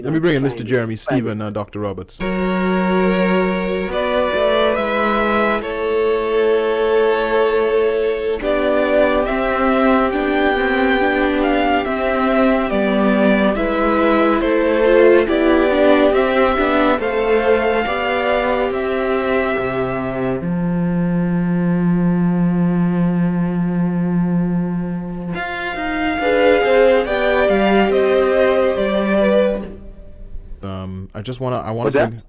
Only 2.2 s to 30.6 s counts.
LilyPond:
<<
  \new Staff \with { instrumentName = "violin" } { \time 4/4 \tempo 4 = 70 cis''2 d''4 e''4 | cis''2.~ cis''16 d''8.~ | d''16 e''4 g''4. f''8 e''8.~ | e''16 d''4 e''4 c''4 d''8.~ |
d''16 e''4 f''2 e''8.~ | e''4~ e''16 a''2~ a''8.~ | a''2. f''4~ | f''4 g''8 f''8 dis''4 d''4 | }
  \new Staff \with { instrumentName = "violin" } { \time 4/4 ais'2 b'2 | a'2.~ a'16 g'8.~ | g'1~ | g'4~ g'16 b'4 a'4 g'8.~ |
g'4~ g'16 c''4 d''4 c''8.~ | c''1~ | c''1 | b'8 c''8 d''4 c''4. b'8 | }
  \new Staff \with { instrumentName = "viola" } { \time 4/4 fis'2. e'4~ | e'2.~ e'16 d'8.~ | d'16 c'4 d'8 c'8 d'4 c'8.~ | c'16 b4 e'4. f'8 e'8 d'16~ |
d'16 c'8 d'8 a'4 g'4.~ g'16~ | g'4~ g'16 f'2~ f'8.~ | f'1 | gis'4 g'2. | }
  \new Staff \with { instrumentName = "cello" } { \time 4/4 fis2 b8 a8 gis4 | a2.~ a16 b8.~ | b16 c'4 b2 c'8.~ | c'16 g4 gis4 a4 b8.~ |
b16 c'8 b8 a4 b4 c'8.~ | c'16 c4 f2~ f8.~ | f2. f'8 dis'8 | d'8 c'8 b8 g8 c'4 g4 | }
>>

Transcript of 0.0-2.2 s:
Let me bring in Mr. Jeremy Stephen, uh, Dr. Roberts.